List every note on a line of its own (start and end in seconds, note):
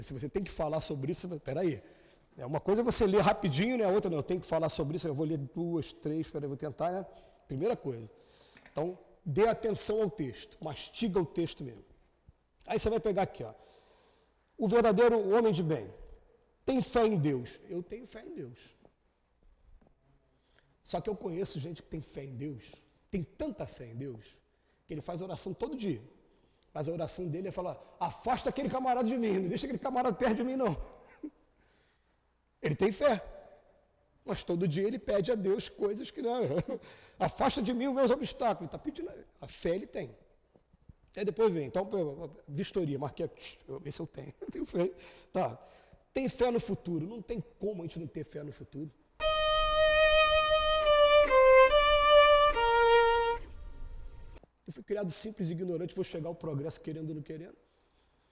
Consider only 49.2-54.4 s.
49.20 50.85 D#5
50.85 51.26 D5
51.28 51.70 C5
51.70 52.53 D5
52.53 53.37 A#4